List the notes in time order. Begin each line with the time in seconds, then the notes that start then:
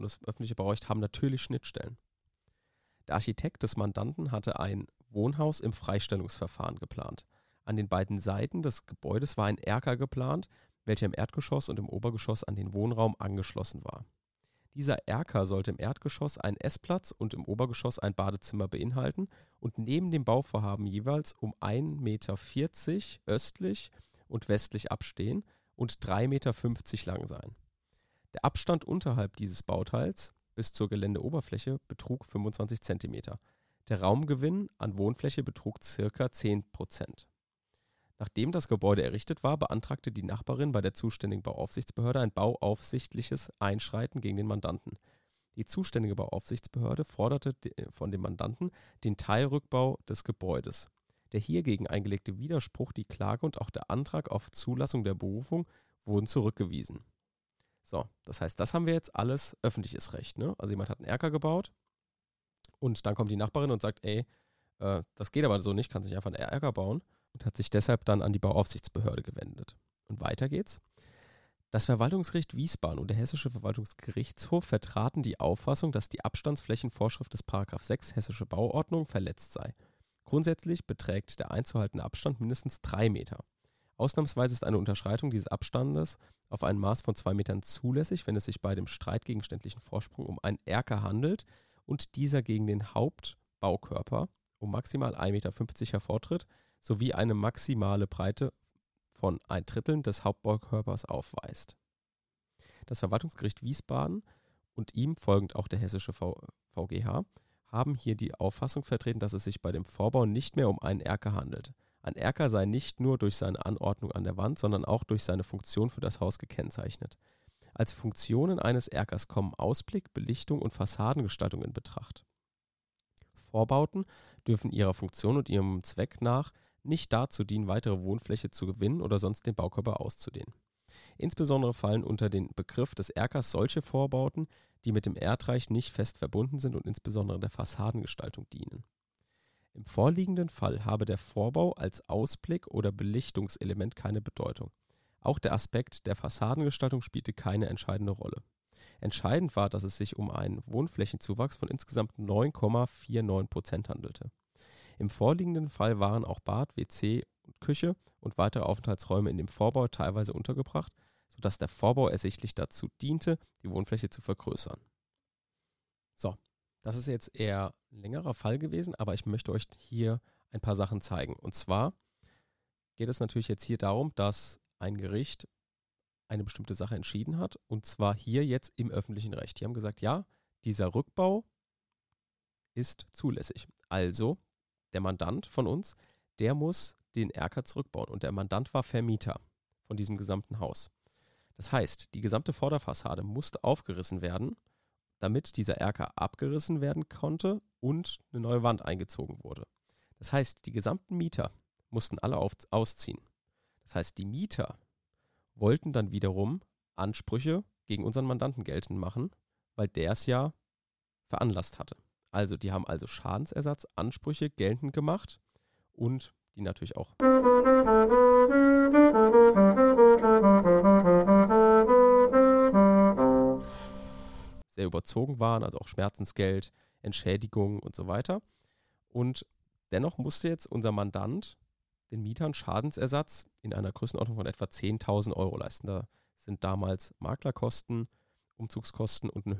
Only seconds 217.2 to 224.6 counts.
217.20 C4
217.41 B3
217.63 C4
217.85 A3
218.08 B3
218.47 C#4
218.92 D4
219.12 A3
219.31 A#3
219.54 G3
219.75 C4
219.95 A#3
220.21 A3
220.41 G3
220.63 F3
220.82 G3
221.03 F3
221.25 G3
221.48 A3
221.85 B3
222.31 C4
222.72 G3
223.16 C3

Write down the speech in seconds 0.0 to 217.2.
das öffentliche Baurecht haben natürlich Schnittstellen. Der Architekt des Mandanten hatte ein Wohnhaus im Freistellungsverfahren geplant. An den beiden Seiten des Gebäudes war ein Erker geplant, welcher im Erdgeschoss und im Obergeschoss an den Wohnraum angeschlossen war. Dieser Erker sollte im Erdgeschoss einen Essplatz und im Obergeschoss ein Badezimmer beinhalten und neben dem Bauvorhaben jeweils um 1,40 Meter östlich und westlich abstehen und 3,50 Meter lang sein. Der Abstand unterhalb dieses Bauteils bis zur Geländeoberfläche betrug 25 Zentimeter. Der Raumgewinn an Wohnfläche betrug ca. 10 Prozent. Nachdem das Gebäude errichtet war, beantragte die Nachbarin bei der zuständigen Bauaufsichtsbehörde ein bauaufsichtliches Einschreiten gegen den Mandanten. Die zuständige Bauaufsichtsbehörde forderte von dem Mandanten den Teilrückbau des Gebäudes. Der hiergegen eingelegte Widerspruch, die Klage und auch der Antrag auf Zulassung der Berufung wurden zurückgewiesen. So, das heißt, das haben wir jetzt alles öffentliches Recht. Ne? Also jemand hat einen Erker gebaut und dann kommt die Nachbarin und sagt, ey, äh, das geht aber so nicht, kann sich einfach einen Erker bauen und hat sich deshalb dann an die Bauaufsichtsbehörde gewendet. Und weiter geht's. Das Verwaltungsgericht Wiesbaden und der Hessische Verwaltungsgerichtshof vertraten die Auffassung, dass die Abstandsflächenvorschrift des 6 Hessische Bauordnung verletzt sei. Grundsätzlich beträgt der einzuhaltende Abstand mindestens drei Meter. Ausnahmsweise ist eine Unterschreitung dieses Abstandes auf ein Maß von zwei Metern zulässig, wenn es sich bei dem streitgegenständlichen Vorsprung um einen Erker handelt und dieser gegen den Hauptbaukörper um maximal 1,50 Meter hervortritt sowie eine maximale Breite von ein Drittel des Hauptbaukörpers aufweist. Das Verwaltungsgericht Wiesbaden und ihm folgend auch der hessische v VGH haben hier die Auffassung vertreten, dass es sich bei dem Vorbau nicht mehr um einen Erker handelt. Ein Erker sei nicht nur durch seine Anordnung an der Wand, sondern auch durch seine Funktion für das Haus gekennzeichnet. Als Funktionen eines Erkers kommen Ausblick, Belichtung und Fassadengestaltung in Betracht. Vorbauten dürfen ihrer Funktion und ihrem Zweck nach nicht dazu dienen, weitere Wohnfläche zu gewinnen oder sonst den Baukörper auszudehnen. Insbesondere fallen unter den Begriff des Erkers solche Vorbauten, die mit dem Erdreich nicht fest verbunden sind und insbesondere der Fassadengestaltung dienen. Im vorliegenden Fall habe der Vorbau als Ausblick oder Belichtungselement keine Bedeutung. Auch der Aspekt der Fassadengestaltung spielte keine entscheidende Rolle. Entscheidend war, dass es sich um einen Wohnflächenzuwachs von insgesamt 9,49 Prozent handelte. Im vorliegenden Fall waren auch Bad, WC und Küche und weitere Aufenthaltsräume in dem Vorbau teilweise untergebracht, sodass der Vorbau ersichtlich dazu diente, die Wohnfläche zu vergrößern. So, das ist jetzt eher ein längerer Fall gewesen, aber ich möchte euch hier ein paar Sachen zeigen. Und zwar geht es natürlich jetzt hier darum, dass ein Gericht eine bestimmte Sache entschieden hat, und zwar hier jetzt im öffentlichen Recht. Die haben gesagt, ja, dieser Rückbau ist zulässig. Also der Mandant von uns, der muss den Erker zurückbauen. Und der Mandant war Vermieter von diesem gesamten Haus. Das heißt, die gesamte Vorderfassade musste aufgerissen werden, damit dieser Erker abgerissen werden konnte und eine neue Wand eingezogen wurde. Das heißt, die gesamten Mieter mussten alle auf, ausziehen. Das heißt, die Mieter wollten dann wiederum Ansprüche gegen unseren Mandanten geltend machen, weil der es ja veranlasst hatte. Also die haben also Schadensersatzansprüche geltend gemacht und die natürlich auch